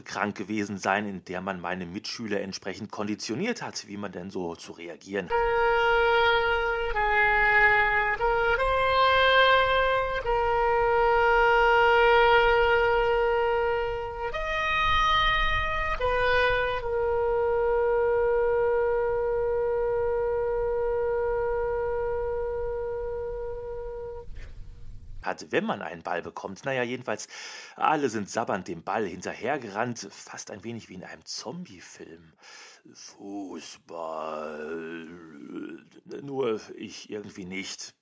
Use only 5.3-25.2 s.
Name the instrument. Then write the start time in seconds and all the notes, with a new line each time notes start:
oboe
5.30 A#4
6.94 G#4
8.19 A#4
8.57 C5
10.24 A#4
14.32 D#5
15.99 B4
16.81 A#4